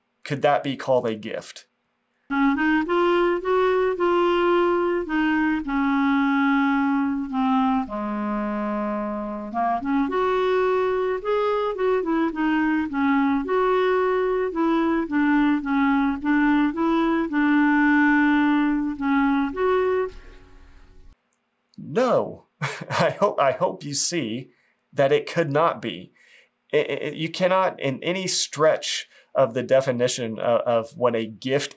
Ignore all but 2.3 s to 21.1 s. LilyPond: \new Staff \with { instrumentName = "clarinet" } { \time 4/4 \tempo 4 = 108 cis'8 dis'8 f'4 fis'4 f'4~ | f'4 dis'4 cis'2~ | cis'4 c'4 gis2~ | gis4 ais8 cis'8 fis'2 |
gis'4 fis'8 e'8 dis'4 cis'4 | fis'2 e'4 d'4 | cis'4 d'4 e'4 d'4~ | d'2 cis'4 fis'4 | }